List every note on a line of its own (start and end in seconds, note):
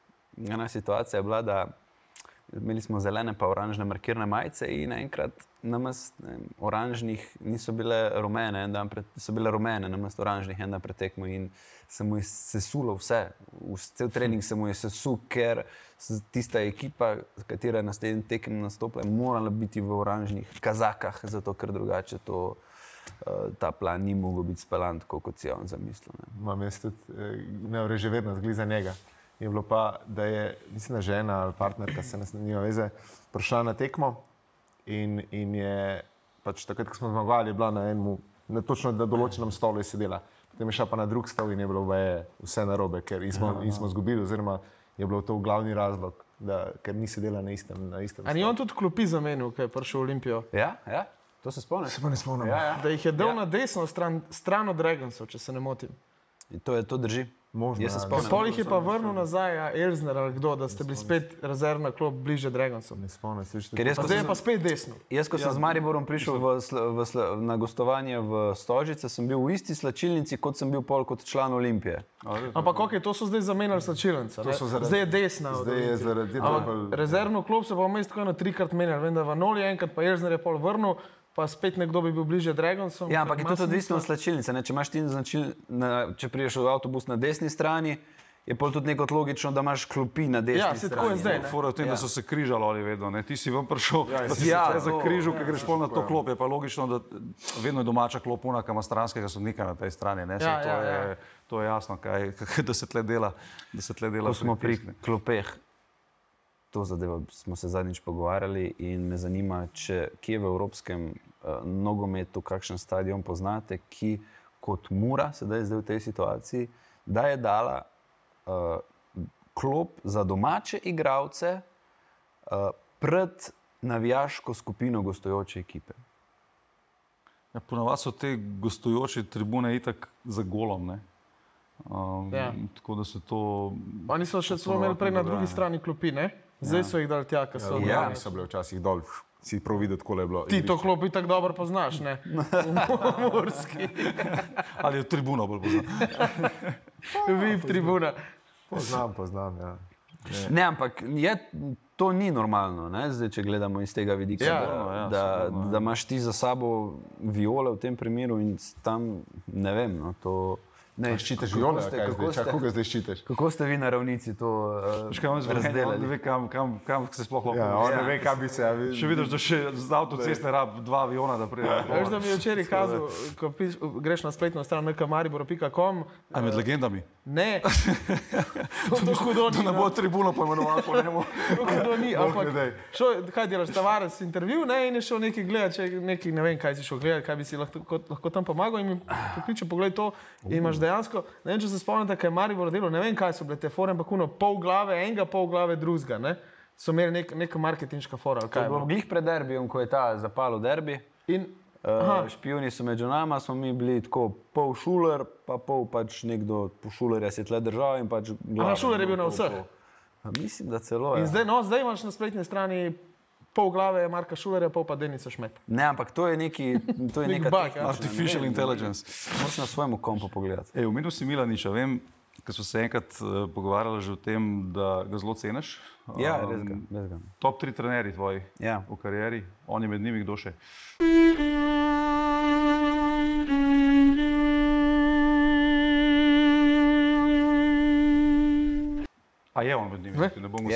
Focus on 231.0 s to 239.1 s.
231.00 231.35 E4
231.37 233.46 D4
233.47 234.15 C#4
234.15 239.04 D4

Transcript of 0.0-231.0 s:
Ena situacija je bila, da imeli smo zelene pa oranžne markirne majice in enkrat namest ne, vem, oranžnih niso bile rumene, en dan pred, so bile rumene, namest oranžnih en dan pred tekmo in se mu je sesulo vse. V cel trening se mu je sesul, ker tista ekipa, katera je naslednji tekem nastopila, je morala biti v oranžnih kazakah, zato ker drugače to. eh, Ta plan ni mogel biti speljan kot si je on zamislil. Ne. Imam jaz tudi eh, nevreževednost glede za njega. Je bilo pa, da je, mislim, da žena ali partnerka, se nas nima veze, prišla na tekmo in, in je pač takrat, ko smo zmagovali, je bila na enem, na točno na določenem stolu je sedela. Potem je šla pa na drug stol in je bilo vaje vse narobe, ker in smo, in smo izgubili, oziroma je bilo to glavni razlog, da, ker ni sedela na istem, na istem A ni on tudi klopi zamenil, ko je prišel v Olimpijo? Ja, ja, to se spomniš. Se pa ne spomnim. Ja, ja. Da jih je dal ja. na desno stran, stran od Dragonsov, če se ne motim. In to, je, to drži. Možno, Jaz se ja. spomnim. Pol jih je pa vrnil nazaj, a Elzner ali kdo, da ste bili spet rezervna klop bliže Dragonsom. Ne spomnim se, če jaz, Pa ko zdaj je sem, pa spet desno. jaz, ko sem z Mariborom prišel v, v, Sl- na gostovanje v Stožice, sem bil v isti slačilnici, kot sem bil pol kot član Olimpije. Ampak ok, to so zdaj zamenjali slačilnice. Zdaj je desna. Zdaj je zaradi tega rezervno klop se pa vmes tako eno trikrat menjali. Vem, da Vanoli je enkrat, pa Elzner je pol vrnil, pa spet nekdo bi bil bliže Dragonsom. Ja, ampak je to odvisno od slačilnice. Ne? Če ti značil, na, če priješ v avtobus na desni strani, je pol tudi neko logično, da imaš klopi na desni Ja, strani. tako je zdaj. Fora v tem, ja. da so se križali ali vedno. Ne? Ti si vam prišel, ja, da si Ja, ja, se to- zakrižil, ja, ker greš pol na to klop. Je pa logično, da vedno je domača klopuna, ki ima stranskega sodnika na tej strani. Ne? Ja, to, ja, je, ja. to je jasno, kaj, da se tle dela. Da se tle dela Ko smo pri klopeh, to zadevo smo se zadnjič pogovarjali in me zanima, če kje v evropskem nogometu, kakšen stadion poznate, ki kot Mura, sedaj zdaj v tej situaciji, da je dala uh, klop za domače igralce uh, pred navijaško skupino gostujoče ekipe. Ja, Ponavadi so te gostujoče tribune itak za golom. Ne? Um, Ja. Tako da se to. Oni so še celo imeli prej na drugi strani klopi, ne? Zdaj so jih dali tja, ker so. Ja. Ja, so bile včasih dol, si prav videti, kako je bilo. Ti to klopi tako dobro poznaš, ne? V Murski, Ali je tribuno bolj poznam. VIP tribuna. Poznam, poznam. Ja. Ne, ampak je to ni normalno, ne? Zdaj, če gledamo iz tega vidika. Ja, da, ja, da, sigurno, da imaš ti za sabo viole v tem primeru in tam ne vem. No, to, ne, Ščitiš viole, ste- kako zdaj, ste- koga zdaj ščitiš? Kako ste vi na ravnici to uh, razdelali? Ne ve, kam, kam, kam se sploh lahko Ja, pomesti. ne ve, kaj bi se. Ja, vi- Še vidiš, da še z avtoceste rab dva aviona, da pride. Veš, da mi je včeraj kazal, ko piš, greš na spletno stran nekamaribor.com. A med legendami? Ne, to, to hudo ni. Da ne bo tribuno poimenoval po njemu. To hudo ni, ampak šel, kaj delaš, tavares intervju, ne, in je šel nekaj gledati, če nekaj, ne vem, kaj si šel gledati, kaj bi si lahko, kot- lahko tam pomagal in mi pokliče, poglej to in imaš dejansko, ne vem, če se spomnite, kaj je Maribor delal, ne vem, kaj so bile te fore, ampak uno, pol glave enega, pol glave drugega, ne. So imeli nek, neka marketinška fora, kaj je bilo glih pred derbijem, ko je ta zapalo derbi. In, Uh, špijuni so med nama, smo mi bili tako pol šuler, pa pol pač nekdo po šulerju se tle držal in pač glava. Šuler je bil na pol, vseh? pol. A Mislim, da celo. in Ja. zdaj, no, zdaj imaš na spletni strani pol glave Marka Šulerja, pol pa Denica Šmet. Ne, ampak to je, neki, to je Nek neka bug, ja. Artificial ne intelligence. Moraš na svojemu kompu pogledati. Ej, omenil si Milaniča, vem, ker smo se enkrat uh, pogovarjali že o tem, da ga zelo ceniš. Ja, Um, res ga. Res ga. Top tri trenerji tvoji Ja. v karieri, on je med njimi kdo še?